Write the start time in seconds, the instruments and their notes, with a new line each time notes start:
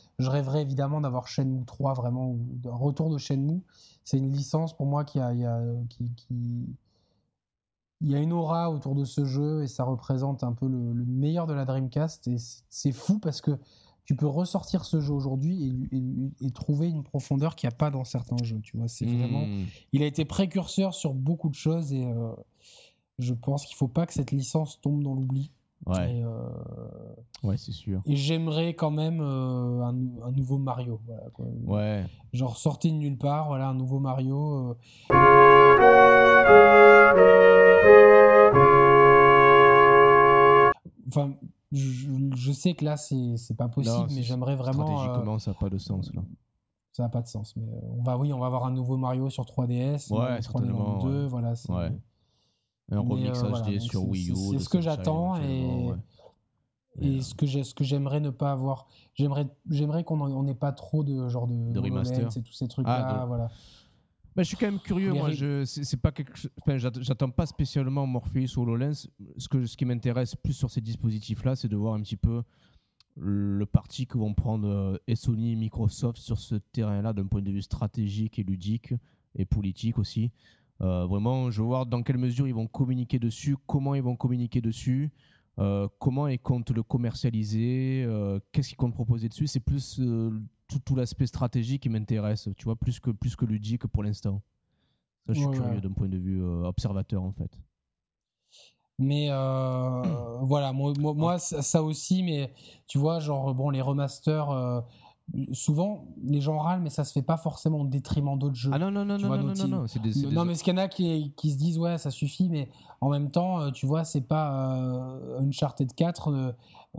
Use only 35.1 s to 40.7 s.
35.10 tuba C#3, trombone F4, horn G#4, trumpet C#5
35.77 tuba A#3, trombone F#4, horn C#5, trumpet F#5
36.44 tuba G#3, trombone G#4, trumpet F5
37.13 tuba F#3, trombone A#4, trumpet D#5
37.82 tuba G#3, trombone G#4, horn C5
38.52 tuba C#3, trombone F4, horn G#4, trumpet C#5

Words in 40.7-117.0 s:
Enfin, je, sais que là, c'est pas possible, mais j'aimerais vraiment. Stratégiquement, ça n'a pas de sens là. Ça n'a pas de sens, mais euh, on va, oui, on va avoir un nouveau Mario sur 3DS, ouais, 3DS 2, voilà. Ouais. Un remix euh, HD sur Wii U. C'est ce que j'attends et, et ce que ce que j'aimerais ne pas avoir. J'aimerais, j'aimerais qu'on n'ait pas trop de genre de, de remaster et tous ces trucs là, ah, voilà. Bah, je suis quand même curieux. Moi, je c'est pas quelque j'attends pas spécialement Morpheus ou HoloLens. Ce que ce qui m'intéresse plus sur ces dispositifs-là, c'est de voir un petit peu le parti que vont prendre euh, et Sony et Microsoft sur ce terrain-là d'un point de vue stratégique et ludique et politique aussi. Euh, vraiment, je veux voir dans quelle mesure ils vont communiquer dessus, comment ils vont communiquer dessus, euh, comment ils comptent le commercialiser, qu'est-ce qu'ils comptent proposer dessus. C'est plus tout, l'aspect stratégique qui m'intéresse, tu vois, plus que, plus que ludique pour l'instant. je suis curieux d'un point de vue observateur, en fait. Mais euh, voilà, moi, moi, ça, aussi, mais tu vois, genre, bon, les remasters, euh, souvent, les gens râlent, mais ça se fait pas forcément au détriment d'autres jeux. Ah non, non, non, non, non, non, non, des, non, mais ce qu'il y en a qui, qui, se disent, ouais, ça suffit, mais en même temps, tu vois, c'est pas Uncharted 4